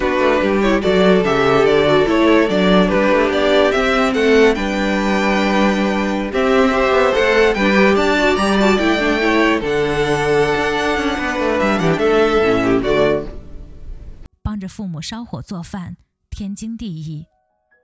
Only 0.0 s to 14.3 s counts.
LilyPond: <<
  \new Staff \with { instrumentName = "violin" } { \time 4/4 \tempo 4 = 145 b'4. cis''8 d''4 e''4 | d''4 cis''4 d''4 b'4 | d''4 e''4 fis''4 g''4~ | g''2.~ g''16 e''8.~ |
e''4~ e''16 fis''4 g''4 a''8.~ | a''16 ais''8 a''8 g''2 fis''8.~ | fis''1 | e''8 fis''16 g''16 e''2 d''4 | }
  \new Staff \with { instrumentName = "violin" } { \time 4/4 fis'4 g'4 a'2~ | a'2. g'4~ | g'2 a'4 b'4~ | b'2.~ b'16 g'8.~ |
g'16 c''2 b'4 d''8.~ | d''2~ d''16 cis''4 a'8.~ | a'2. b'4~ | b'8 g'8 a'4. g'8 fis'4 | }
  \new Staff \with { instrumentName = "viola" } { \time 4/4 d'4. e'8 fis'4 g'4~ | g'8 fis'8 e'4 d'2~ | d'4 c'2 d'4~ | d'2.~ d'16 c'8.~ |
c'16 g'4 a'4 d'8 g'4 fis'16~ | fis'16 g'8 fis'8 e'8 d'8 e'4 d'8.~ | d'1~ | d'2 cis'4 a4 | }
  \new Staff \with { instrumentName = "cello" } { \time 4/4 b8 a8 g4 fis4 cis4 | d4 a4 fis4 g8 a8 | b4 c'4 a4 g4~ | g2.~ g16 c'8.~ |
c'8. b8 a4 g4 d'8.~ | d'16 g4 a2 d8.~ | d4. d'4 cis'8 b8 a8 | g8 e8 a4 a,4 d4 | }
>>